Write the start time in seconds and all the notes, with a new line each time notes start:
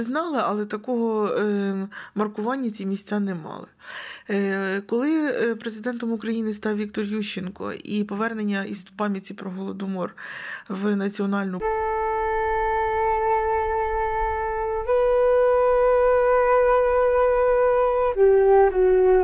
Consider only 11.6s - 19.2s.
11.60 A4
14.86 B4
18.15 G4
18.70 F#4